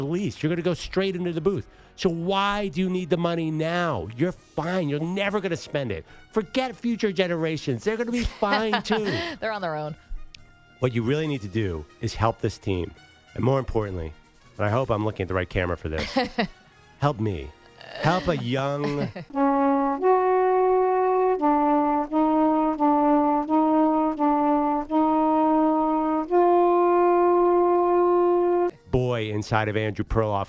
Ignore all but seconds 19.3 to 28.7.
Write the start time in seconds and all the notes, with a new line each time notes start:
19.30 C#4
19.98 F#4
21.36 D4
22.08 D#4
22.76 D4
23.45 D#4
24.14 D4
24.86 D#4
26.26 F4